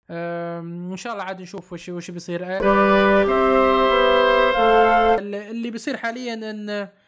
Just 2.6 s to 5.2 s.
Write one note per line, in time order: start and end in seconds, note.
2.60 3.26 G3
2.60 4.54 G4
2.60 3.25 B4
2.60 3.26 D5
3.26 3.88 C4
3.26 5.18 C5
3.26 4.53 E5
3.88 4.53 B3
4.53 5.18 A3
4.53 5.18 A4
4.53 5.17 F5